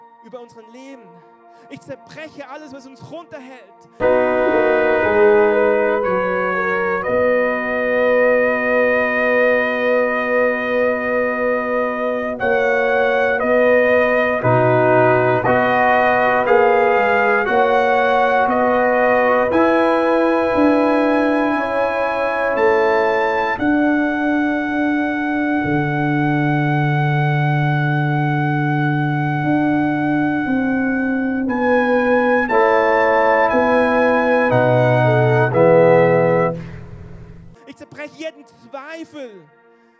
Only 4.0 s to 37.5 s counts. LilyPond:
<<
  \new Staff \with { instrumentName = "trumpet" } { \time 4/4 \tempo 4 = 59 b'2 cis''4 dis''4~ | dis''1~ | dis''16 fis''4 dis''4 b'4 dis''8.~ | dis''16 f''4 fis''4 dis''4 gis''8.~ |
gis''2~ gis''16 a''4 fis''8.~ | fis''1~ | fis''2. gis''4 | a''4 gis''4 fis''4 e''4 | }
  \new Staff \with { instrumentName = "horn" } { \time 4/4 fis'4 gis'8 b'4 ais'8 b'4~ | b'1~ | b'16 cis''4 b'4 fis'4 b'8.~ | b'4~ b'16 cis''4 b'4.~ b'16~ |
b'4~ b'16 cis''2 a'8.~ | a'1~ | a'2. b'4 | cis''4 b'4. a'8 gis'4 | }
  \new Staff \with { instrumentName = "trombone" } { \time 4/4 dis'2 fis'2~ | fis'1~ | fis'2~ fis'16 dis'4 fis'8.~ | fis'16 gis'4 fis'2 e'8.~ |
e'2.~ e'16 d'8.~ | d'1~ | d'1 | e'2 dis'4 b4 | }
  \new Staff \with { instrumentName = "tuba" } { \time 4/4 b8 ais8 gis4 fis4 b4~ | b1~ | b16 ais4 b4 b,4 b8.~ | b16 ais8 gis8 ais4 b4 e'8.~ |
e'16 d'4 cis'4 a4 d'8.~ | d'4~ d'16 d2~ d8.~ | d4 d'4 c'4 b4 | a4 b4 b,4 e4 | }
>>